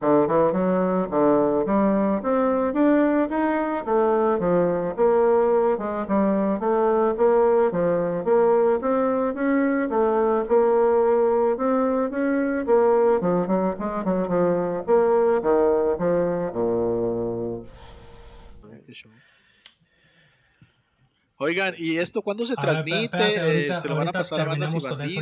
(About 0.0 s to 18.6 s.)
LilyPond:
\new Staff \with { instrumentName = "bassoon" } { \time 4/4 \tempo 4 = 109 d8 e8 fis4 d4 g4 | c'4 d'4 dis'4 a4 | f4 ais4. gis8 g4 | a4 ais4 f4 ais4 |
c'4 cis'4 a4 ais4~ | ais4 c'4 cis'4 ais4 | f8 fis8 gis8 fis8 f4 ais4 | dis4 f4 ais,2 | }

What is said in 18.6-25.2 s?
ver qué show. Oigan, ¿y esto cuándo se A ver, transmite? Eh, ¿Se lo van a pasar a bandas y terminamos con eso